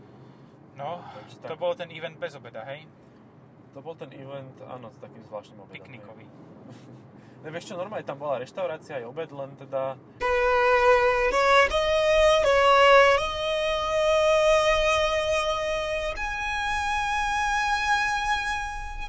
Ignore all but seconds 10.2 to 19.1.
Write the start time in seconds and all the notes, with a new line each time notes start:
10.20 B4
11.31 C#5
11.70 D#5
12.44 C#5
13.17 D#5
16.16 G#5